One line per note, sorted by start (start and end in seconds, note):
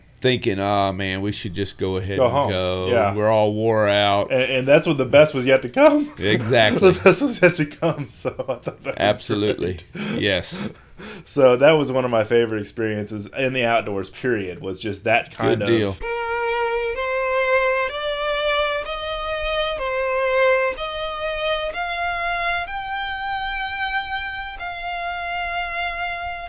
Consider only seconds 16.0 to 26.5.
16.01 16.95 A#4
16.95 17.89 C5
17.89 18.84 D5
18.85 19.78 D#5
19.78 20.74 C5
20.77 21.72 D#5
21.73 22.67 F5
22.67 24.57 G5
24.59 26.48 F5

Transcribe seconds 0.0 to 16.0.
thinking, oh man, we should just go ahead Go and home. go. Yeah. We're all wore out. and, and that's what the best was yet to come. Exactly. the best was yet to come. So I thought that was Absolutely. Yes. So that was one of my favorite experiences in the outdoors. Period. Was just that kind Good of deal.